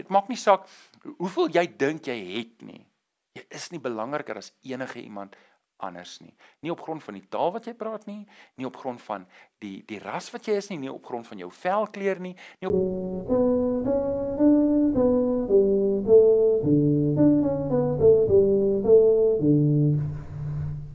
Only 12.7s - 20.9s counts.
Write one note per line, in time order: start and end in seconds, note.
12.70 13.26 F#3
13.28 13.84 B3
13.84 14.37 C#4
14.37 14.93 D4
14.95 15.48 B3
15.48 16.04 G3
16.06 16.62 A3
16.63 17.16 D3
17.16 17.42 D4
17.42 17.70 C#4
17.70 17.98 B3
17.99 18.27 A3
18.28 18.83 G3
18.84 19.39 A3
19.39 19.95 D3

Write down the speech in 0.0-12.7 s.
Dit maak nie saak hoeveel jy dink jy het nie. Jy is nie belangriker as enige iemand anders nie. Nie op grond van die taal wat jy praat nie, nie op grond van die die ras wat jy is nie, nie op grond van jou velkleur nie, nie